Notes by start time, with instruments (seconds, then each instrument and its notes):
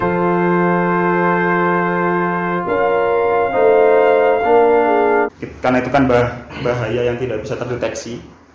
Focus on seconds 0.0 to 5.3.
0.00 tuba F3, trombone F4, horn A4, trumpet C5
2.66 tuba C#4, horn A#4, trumpet F5
3.51 tuba A3, trombone D#4, horn C5
4.42 tuba A#3, trombone D4, horn A#4
4.85 horn G#4